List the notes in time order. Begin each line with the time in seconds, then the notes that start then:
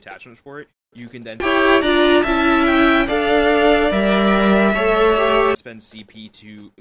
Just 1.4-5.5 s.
1.40 E4 G4 C#5 G5
1.81 D4 F4 D5 A#5
2.22 C#4 E4 E5 A5
2.66 G5
3.06 D4 A4 D5 F5
3.90 G3 A#4 E5
4.74 A3 A4 C#5
5.17 G4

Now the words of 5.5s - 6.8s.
spend CP to